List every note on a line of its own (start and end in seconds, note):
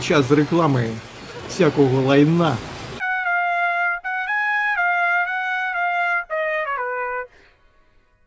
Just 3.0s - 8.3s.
3.00 3.24 F#5
3.24 3.99 F5
4.03 4.27 F#5
4.27 4.76 G#5
4.76 5.25 F5
5.25 5.74 F#5
5.74 6.24 F5
6.29 6.65 D#5
6.65 6.77 C#5
6.77 7.27 B4